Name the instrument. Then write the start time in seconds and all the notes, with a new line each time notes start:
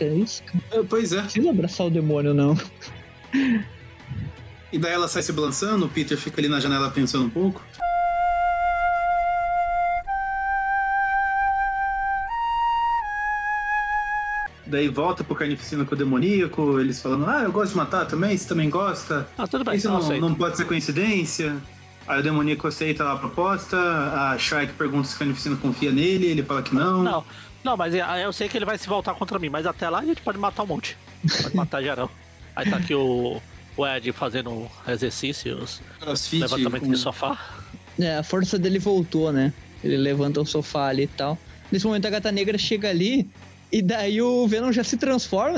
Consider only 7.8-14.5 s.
flute
7.80 F5
10.06 G5
12.28 A#5
13.01 G#5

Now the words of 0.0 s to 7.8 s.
é isso? É, Pois é. Não precisa abraçar o demônio, não. E daí ela sai se balançando, o Peter fica ali na janela pensando um pouco.